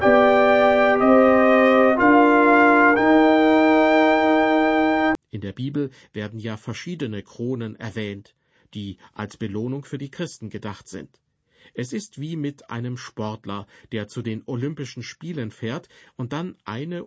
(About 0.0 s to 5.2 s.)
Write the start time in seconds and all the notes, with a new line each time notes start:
0.00 B3 G4 D5 G5
0.99 C4 C5 D#5
1.95 D4 F4 A#4 F5
2.95 D#4 G5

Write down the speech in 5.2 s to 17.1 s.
In der Bibel werden ja verschiedene Kronen erwähnt, die als Belohnung für die Christen gedacht sind. Es ist wie mit einem Sportler, der zu den Olympischen Spielen fährt und dann eine